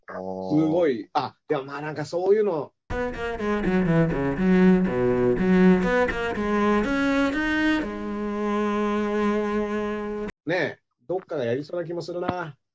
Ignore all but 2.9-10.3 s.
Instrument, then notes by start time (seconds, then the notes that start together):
cello
2.90 B3
3.14 A#3
3.39 G#3
3.65 F#3
3.86 E3
4.12 C#3
4.37 F#3
4.87 B2
5.38 F#3
5.83 B3
6.10 A#3
6.35 G#3
6.84 C#4
7.33 D#4
7.82 G#3